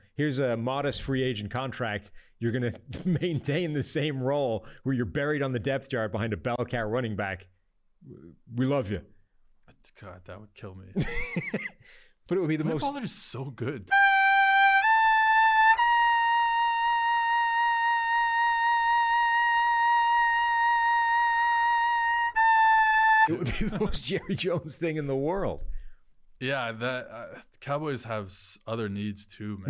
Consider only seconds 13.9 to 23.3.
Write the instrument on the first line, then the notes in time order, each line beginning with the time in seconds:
trumpet
13.90 G5
14.82 A5
15.77 A#5
22.35 A5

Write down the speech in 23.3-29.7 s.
it would be the most Jerry Jones thing in the world. Yeah, that uh, Cowboys have other needs too, man.